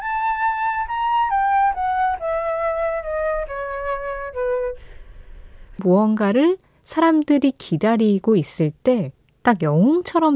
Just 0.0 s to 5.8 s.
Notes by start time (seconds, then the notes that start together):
0.00 A5
0.88 A#5
1.30 G5
1.74 F#5
2.19 E5
3.03 D#5
3.47 C#5
4.33 B4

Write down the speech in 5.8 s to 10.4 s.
무언가를 사람들이 기다리고 있을 때딱 영웅처럼